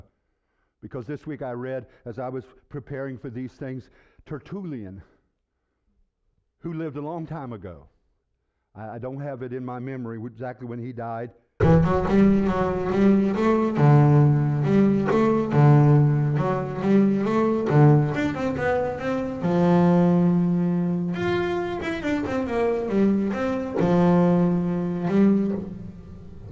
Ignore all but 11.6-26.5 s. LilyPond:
\new Staff \with { instrumentName = "double bass" } { \time 4/4 \tempo 4 = 138 e8 fis8 g4 fis4 g4 | a4 d2 g4 | a4 d2 fis4 | g4 a4 d4 d'8 c'8 |
b4 c'4 f2~ | f2 f'4. e'8 | d'8 c'8 ais4 g4 c'4 | f2. g4 | }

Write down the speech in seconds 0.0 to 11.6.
no. Because this week I read, as I was preparing for these things, Tertullian, who lived a long time ago. I, I don't have it in my memory exactly when he died